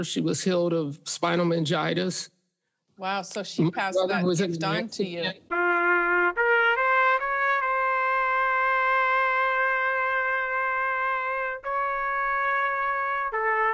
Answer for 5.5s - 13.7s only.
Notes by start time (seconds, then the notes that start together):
5.50 F4
6.36 A#4
6.76 C5
7.19 C#5
7.61 C5
11.63 C#5
13.32 A4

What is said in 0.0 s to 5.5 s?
She was healed of spinal meningitis. Wow. So she passed that gift on to you.